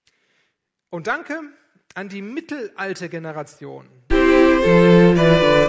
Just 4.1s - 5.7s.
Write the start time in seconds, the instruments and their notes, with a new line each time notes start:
4.10 cello C4, viola E4, violin G4 C5
4.61 cello F3, viola F4, violin A4
5.15 cello E3, violin B4 D5
5.41 cello D3